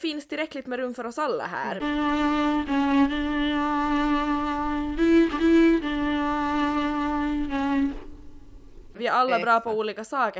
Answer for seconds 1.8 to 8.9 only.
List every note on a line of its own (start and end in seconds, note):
1.80 2.65 D4
2.67 3.08 C#4
3.08 4.97 D4
4.97 5.29 E4
5.31 5.39 D4
5.39 5.81 E4
5.81 7.49 D4
7.49 7.91 C#4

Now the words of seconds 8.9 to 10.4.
vi är alla bra på exakt. olika saker,